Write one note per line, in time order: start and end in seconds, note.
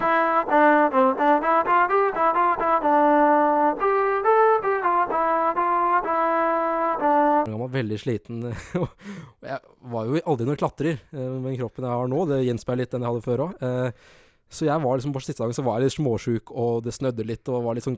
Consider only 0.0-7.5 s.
0.00 0.46 E4
0.50 0.91 D4
0.91 1.15 C4
1.18 1.42 D4
1.42 1.65 E4
1.66 1.89 F4
1.89 2.12 G4
2.15 2.35 E4
2.35 2.58 F4
2.59 2.81 E4
2.81 3.76 D4
3.80 4.24 G4
4.24 4.59 A4
4.62 4.83 G4
4.83 5.06 F4
5.10 5.56 E4
5.56 6.03 F4
6.04 6.98 E4
6.99 7.46 D4